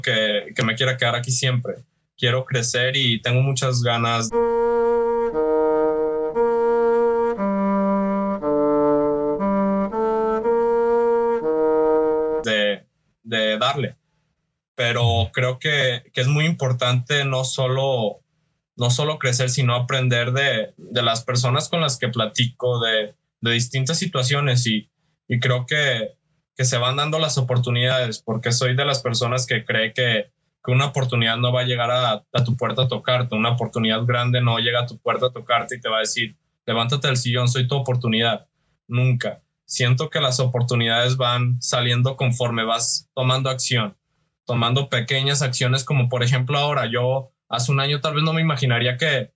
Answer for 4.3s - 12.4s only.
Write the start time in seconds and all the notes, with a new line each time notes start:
4.31 A#3
5.32 D#3
6.33 A#3
7.36 G3
8.40 D3
9.38 G3
9.90 A3
10.42 A#3
11.41 D#3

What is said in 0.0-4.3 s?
que, que me quiera quedar aquí siempre, quiero crecer y tengo muchas ganas